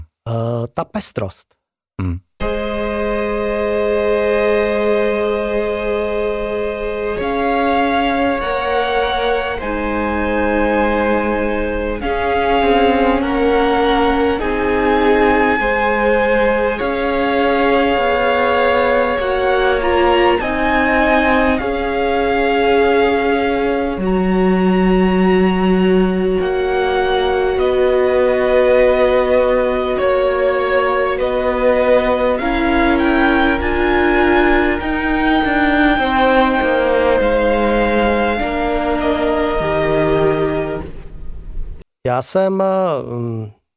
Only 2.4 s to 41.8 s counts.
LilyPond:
<<
  \new Staff \with { instrumentName = "violin" } { \time 4/4 \tempo 4 = 50 dis''1 | f''4 fis''4 gis''2 | f''4 fis''4 gis''2 | f''2 fis''8 ais''8 gis''4 |
f''2 ais''2 | fis''4 dis''2 cis''4 | dis''4 f''8 g''8 gis''4 g''4~ | g''4 f''4. dis''4. | }
  \new Staff \with { instrumentName = "violin" } { \time 4/4 c''1 | cis''2 c''2 | gis'4 ais'4 gis'4 c''4 | cis''2. dis''4 |
cis''1~ | cis''4 b'2 cis''4 | b'4 ais'2. | c''2 ais'2 | }
  \new Staff \with { instrumentName = "viola" } { \time 4/4 gis'1~ | gis'4 ais'4 dis'2 | cis'2 dis'4 gis'4~ | gis'2 fis'8 f'8 dis'4 |
gis'2 fis'2~ | fis'1~ | fis'4 e'4 f'4 dis'4~ | dis'2 d'4 g'4 | }
  \new Staff \with { instrumentName = "cello" } { \time 4/4 gis1 | cis'4 ais4 gis2 | cis'8 c'8 ais4 c'4 gis4 | cis'4 b4 ais4 c'4 |
cis'2 fis2 | ais4 b2 ais4 | b4 cis'4 d'4 dis'8 d'8 | c'8 ais8 gis4 ais4 dis4 | }
>>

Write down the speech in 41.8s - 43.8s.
Já jsem uh,